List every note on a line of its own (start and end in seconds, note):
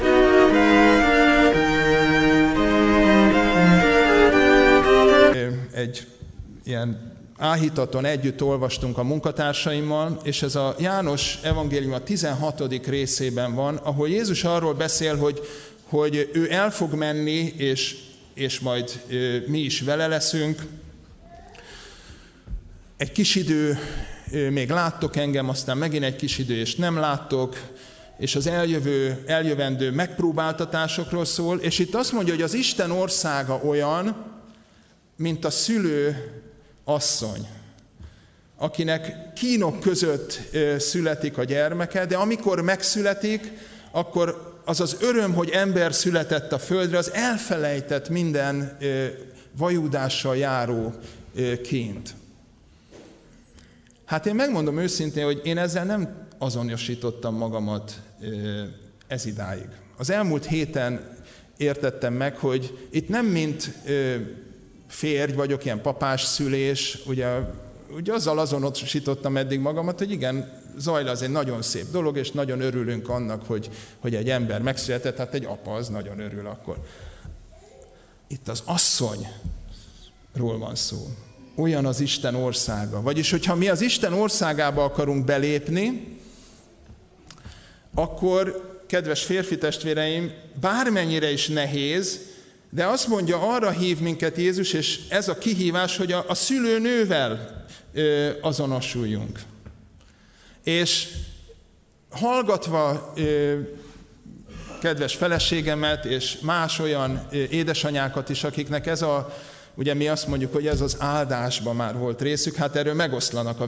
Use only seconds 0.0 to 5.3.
0.00 0.23 B3
0.00 1.01 D#4
0.00 0.49 F#4
0.00 0.53 D#5
0.23 0.49 A#3
0.49 1.00 G#3
0.49 1.00 B4
0.49 1.53 F5
1.00 1.52 A#3
1.00 1.52 D4
1.00 2.53 A#4
1.53 2.55 D#3
1.53 3.82 D#4
1.53 2.54 G5
2.54 3.04 G#3
2.54 3.80 C5
2.54 3.31 D#5
3.04 3.29 G3
3.31 3.55 G#3
3.31 4.31 F5
3.55 3.81 F3
3.80 4.32 A#3
3.80 4.83 D4
3.80 4.05 A#4
4.05 4.31 G#4
4.31 4.83 B3
4.31 5.33 G4
4.31 4.82 G5
4.83 5.34 C4
4.83 5.09 C4
4.83 5.07 D#5
5.07 5.34 D4
5.07 5.32 D5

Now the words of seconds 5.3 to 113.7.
egy ilyen áhítaton együtt olvastunk a munkatársaimmal, és ez a János evangélium a 16. részében van, ahol Jézus arról beszél, hogy, hogy ő el fog menni, és, és majd mi is vele leszünk, egy kis idő, még láttok engem, aztán megint egy kis idő, és nem láttok, és az eljövő, eljövendő megpróbáltatásokról szól, és itt azt mondja, hogy az Isten országa olyan, mint a szülő asszony, akinek kínok között születik a gyermeke, de amikor megszületik, akkor az az öröm, hogy ember született a földre, az elfelejtett minden vajudással járó ként. Hát én megmondom őszintén, hogy én ezzel nem azonosítottam magamat ez idáig. Az elmúlt héten értettem meg, hogy itt nem mint férj vagyok, ilyen papás szülés, ugye, ugye azzal azonosítottam eddig magamat, hogy igen, Zajla az egy nagyon szép dolog, és nagyon örülünk annak, hogy, hogy egy ember megszületett, hát egy apa az nagyon örül akkor. Itt az asszonyról van szó. Olyan az Isten országa. Vagyis, hogyha mi az Isten országába akarunk belépni, akkor, kedves férfi testvéreim, bármennyire is nehéz, de azt mondja, arra hív minket Jézus, és ez a kihívás, hogy a, a szülőnővel ö, azonosuljunk. És hallgatva ö, kedves feleségemet, és más olyan ö, édesanyákat is, akiknek ez a, ugye mi azt mondjuk, hogy ez az áldásban már volt részük, hát erről megoszlanak a